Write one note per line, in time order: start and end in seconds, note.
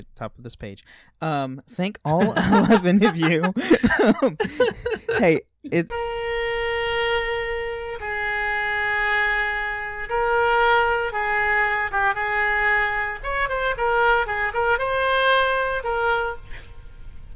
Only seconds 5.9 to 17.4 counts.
5.90 7.99 A#4
8.00 10.08 G#4
10.09 11.12 A#4
11.12 11.90 G#4
11.91 12.14 G4
12.14 13.19 G#4
13.23 13.48 C#5
13.48 13.75 C5
13.77 14.26 A#4
14.26 14.52 G#4
14.53 14.78 A#4
14.78 15.82 C5
15.83 16.35 A#4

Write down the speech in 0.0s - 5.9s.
at the top of this page. Um, thank all 11 of you. Um, hey, it,